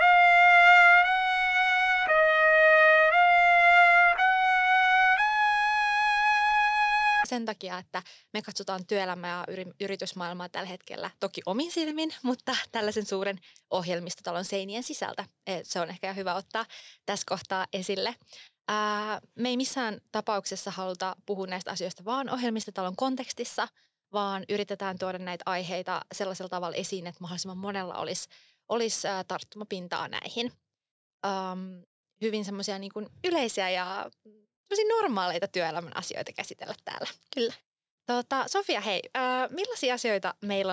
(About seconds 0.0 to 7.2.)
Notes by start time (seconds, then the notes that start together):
0.00 F5
1.03 F#5
2.07 D#5
3.11 F5
4.17 F#5
5.17 G#5